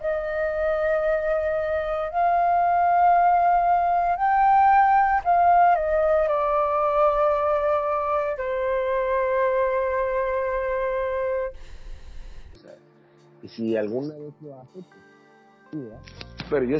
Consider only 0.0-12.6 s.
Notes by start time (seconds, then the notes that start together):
0.00 D#5
2.10 F5
4.15 G5
5.24 F5
5.75 D#5
6.28 D5
8.37 C5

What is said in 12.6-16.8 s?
sea, y si alguna vez lo hace, pues, pero yo